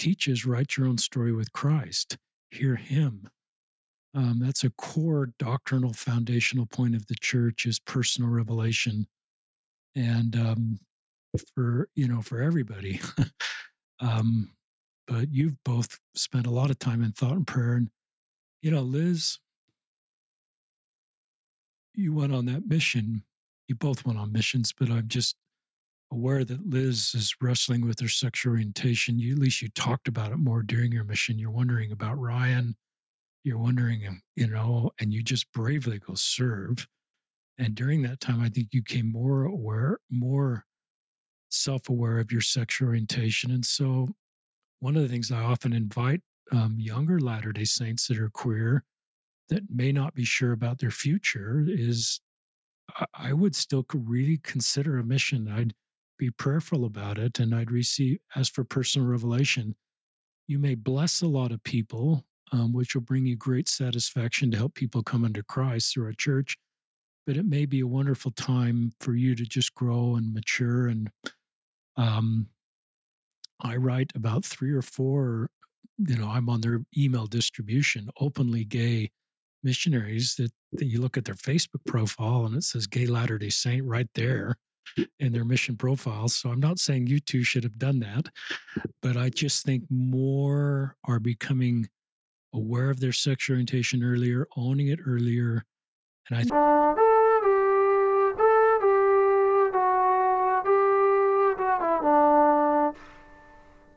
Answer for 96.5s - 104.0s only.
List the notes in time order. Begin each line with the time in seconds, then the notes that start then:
96.50 D4
96.96 A4
97.42 G4
98.38 A4
98.80 G4
99.72 F#4
100.64 G4
101.57 F#4
101.80 E4
102.02 D4